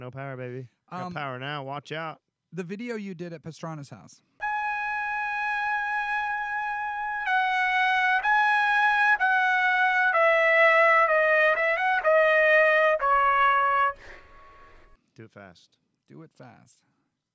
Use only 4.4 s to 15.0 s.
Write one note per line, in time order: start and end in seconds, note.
4.40 7.26 G#5
7.26 8.21 F#5
8.22 9.17 G#5
9.19 10.13 F#5
10.13 11.07 E5
11.07 11.55 D#5
11.56 11.76 E5
11.76 12.00 F#5
12.03 12.98 D#5
13.00 13.95 C#5